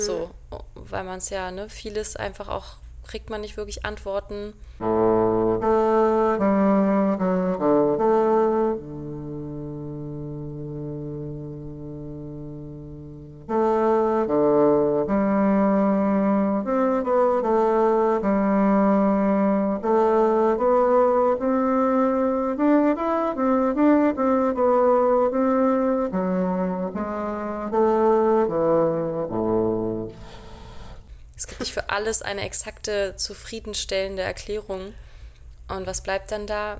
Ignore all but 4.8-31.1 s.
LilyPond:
\new Staff \with { instrumentName = "bassoon" } { \time 4/4 \tempo 4 = 76 a,4 a4 g4 fis8 d8 | a4 d2.~ | d2. a4 | d4 g2 c'8 b8 |
a4 g2 a4 | b4 c'4. d'8 e'8 c'8 | d'8 c'8 b4 c'4 fis4 | gis4 a4 e4 a,4 | }